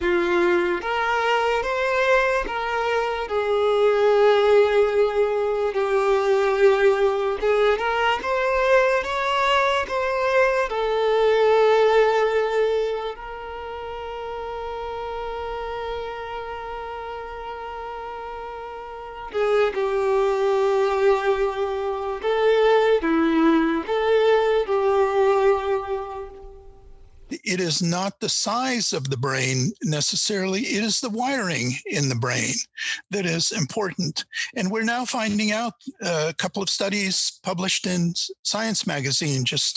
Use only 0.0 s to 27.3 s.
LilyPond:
\new Staff \with { instrumentName = "violin" } { \time 4/4 \tempo 4 = 73 f'4 ais'4 c''4 ais'4 | gis'2. g'4~ | g'4 gis'8 ais'8 c''4 cis''4 | c''4 a'2. |
ais'1~ | ais'2.~ ais'8 gis'8 | g'2. a'4 | e'4 a'4 g'2 | }